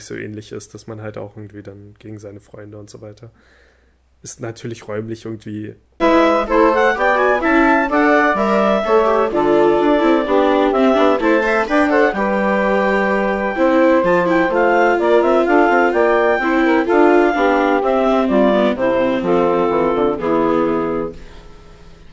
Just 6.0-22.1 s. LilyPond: <<
  \new Staff \with { instrumentName = "clarinet" } { \time 4/4 \tempo 4 = 127 e''4 e'8 fis''8 g''8 gis''8 a''4 | fis''4 e''2 d''4~ | d''2 e''4 a''4 | g''8 fis''8 g''2.~ |
g''4 a''8 g''8 f''4 d''8 e''8 | f''4 g''2 f''4~ | f''4 e''4 d''4 c''4 | a'2 gis'2 | }
  \new Staff \with { instrumentName = "saxophone" } { \time 4/4 b'4 c''4 d''4 e''4 | d''2 cis''4 a'4~ | a'4 g'2 c''8 e''8 | d''8 c''8 b'2. |
c''2. ais'4 | a'4 d''4 c''8 ais'8 a'4 | g'2 f'4 e'4 | f'2 e'2 | }
  \new Staff \with { instrumentName = "viola" } { \time 4/4 e'4 a'4 g'8 fis'8 e'4 | a'4 ais'4 a'8 g'8 f'4~ | f'8 e'8 d'4 c'8 d'8 e'8 c''8 | b'8 a'8 g'2. |
e'4 f'8 e'8 f'2~ | f'2 e'4 f'4 | d'4 c'4. b8 c'4~ | c'2 b2 | }
  \new Staff \with { instrumentName = "bassoon" } { \time 4/4 gis4 a4 b4 cis'4 | d'4 g4 a4 d4 | d'8 c'8 b4 c'8 b8 a4 | d'4 g2. |
c'4 f4 a4 ais8 c'8 | d'8 c'8 ais4 c'4 d'4 | b4 c'4 g4 c4 | f4 e8 d8 e2 | }
>>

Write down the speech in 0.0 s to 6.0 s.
so ähnlich ist, dass man halt auch irgendwie dann gegen seine Freunde und so weiter. Ist natürlich räumlich irgendwie